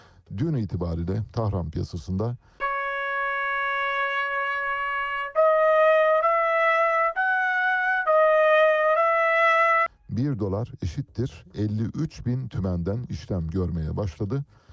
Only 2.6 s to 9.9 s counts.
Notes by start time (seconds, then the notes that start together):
2.60 C#5
5.35 D#5
6.22 E5
7.15 F#5
8.05 D#5
8.96 E5